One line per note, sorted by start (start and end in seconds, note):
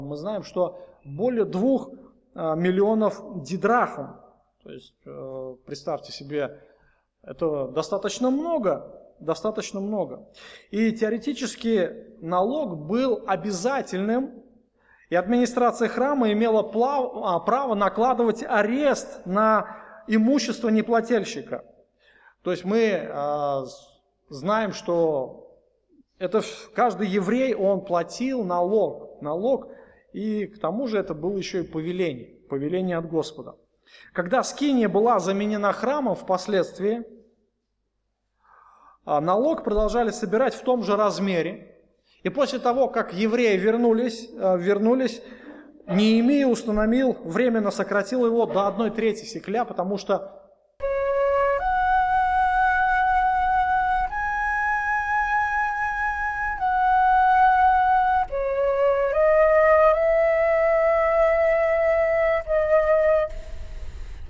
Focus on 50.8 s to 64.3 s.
50.80 51.59 C#5
51.59 54.09 F#5
54.09 56.58 G#5
56.58 58.25 F#5
58.30 59.13 C#5
59.13 59.93 D#5
59.93 62.43 E5
62.46 63.29 D#5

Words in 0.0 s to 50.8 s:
мы знаем, что более двух а, миллионов дидрахм. То есть, э, представьте себе, это достаточно много, достаточно много. И теоретически налог был обязательным, и администрация храма имела а, право накладывать арест на имущество неплательщика. То есть мы э, знаем, что это каждый еврей, он платил налог, налог, и к тому же это было еще и повеление, повеление от Господа. Когда скиния была заменена храмом впоследствии, а, налог продолжали собирать в том же размере. И после того, как евреи вернулись, а, вернулись Неемия установил, временно сократил его до одной трети секля, потому что